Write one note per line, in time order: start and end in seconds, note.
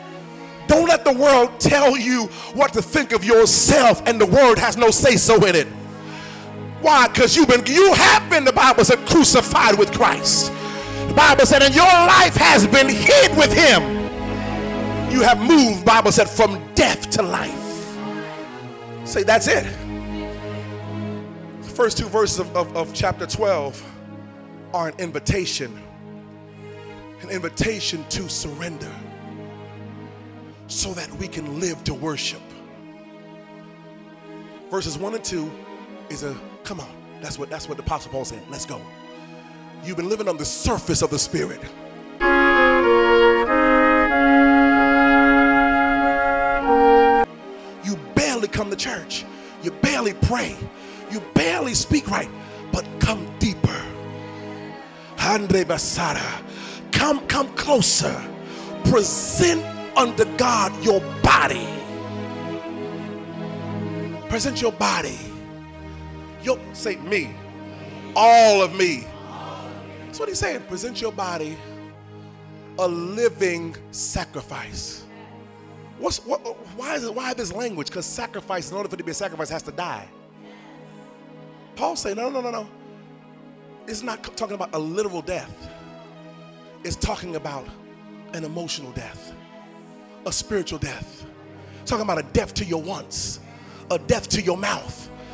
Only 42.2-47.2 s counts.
42.20 42.53 C#4
42.20 43.45 F4
42.20 42.82 G#4
42.20 43.45 C#5
42.54 42.84 C4
42.82 43.47 A#3
42.82 43.45 A#4
43.45 44.07 C4
43.45 44.09 D#4
43.45 46.61 G#4
43.45 44.08 D#5
44.07 44.71 C#4
44.07 47.24 C#4
44.07 46.62 F5
44.75 45.99 C#3
45.99 46.62 C#4
46.61 47.24 A#3
46.61 47.24 A#4
46.61 47.24 G5